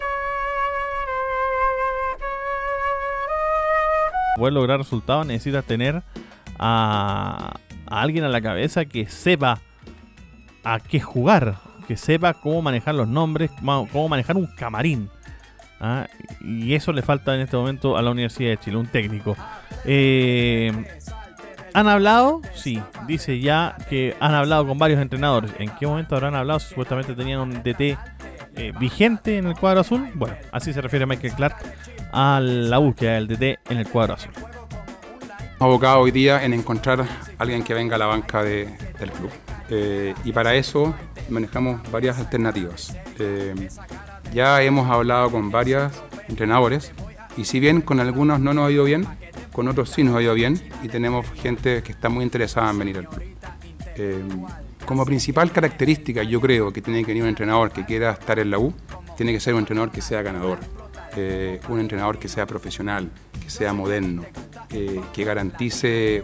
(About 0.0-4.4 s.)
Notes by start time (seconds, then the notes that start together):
0.00 C#5
1.06 C5
2.20 C#5
3.27 D#5
4.11 F#5